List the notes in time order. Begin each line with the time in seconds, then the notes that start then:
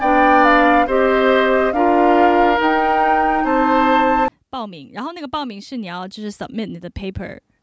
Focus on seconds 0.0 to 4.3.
0.00 B3 D4 D5 G5
0.44 F5
0.86 C4 G4 C5 D#5
1.72 D4 F4 A#4 F5
2.55 D#4 G5
3.43 C4 C5 A5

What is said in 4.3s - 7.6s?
报名。嗯、然后那个报名是你要就是 submit 你的 paper